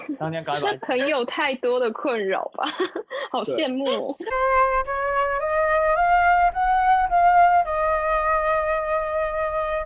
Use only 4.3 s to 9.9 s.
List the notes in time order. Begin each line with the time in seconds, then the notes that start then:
4.30 C5
4.85 C#5
5.40 D#5
5.95 F5
6.53 F#5
7.09 F5
7.64 D#5